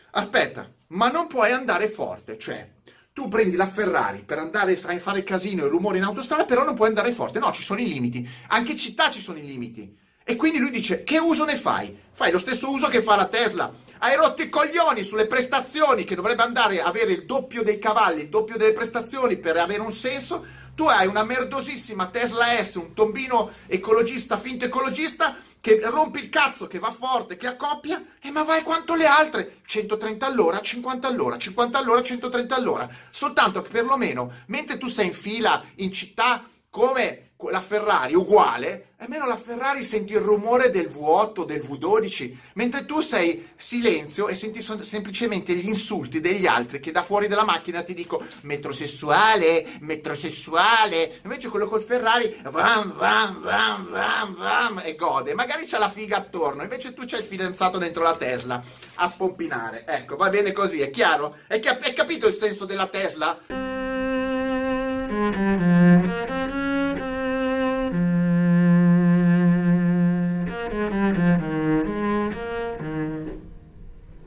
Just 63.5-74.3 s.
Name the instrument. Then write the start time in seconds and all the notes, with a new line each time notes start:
cello
63.50 C4
65.09 G#3
65.35 G3
65.58 F3
66.05 A#3
66.28 C4
66.49 C#4
66.98 C4
67.91 F3
70.48 A#3
70.71 G#3
70.91 G3
71.16 F3
71.39 D#3
71.85 G#3
72.33 A#3
72.80 D#3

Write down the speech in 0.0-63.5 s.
Aspetta, ma non puoi andare forte, cioè tu prendi la Ferrari per andare a fare casino e rumore in autostrada, però non puoi andare forte. No, ci sono i limiti. Anche in città ci sono i limiti. E quindi lui dice, che uso ne fai? Fai lo stesso uso che fa la Tesla. Hai rotto i coglioni sulle prestazioni, che dovrebbe andare a avere il doppio dei cavalli, il doppio delle prestazioni per avere un senso. Tu hai una merdosissima Tesla S, un tombino ecologista, finto ecologista, che rompe il cazzo, che va forte, che accoppia, e ma vai quanto le altre, 130 all'ora, 50 all'ora, 50 all'ora, 130 all'ora, soltanto che perlomeno, mentre tu sei in fila in città come la Ferrari uguale, almeno la Ferrari senti il rumore del V8, del V12, mentre tu sei silenzio e senti semplicemente gli insulti degli altri che da fuori della macchina ti dico metrosessuale, metrosessuale, invece quello col Ferrari vam, vam, vam, vam, vam, e gode, magari c'ha la figa attorno, invece tu c'hai il fidanzato dentro la Tesla a pompinare, ecco, va bene così, è chiaro? Hai, cap- capito il senso della Tesla?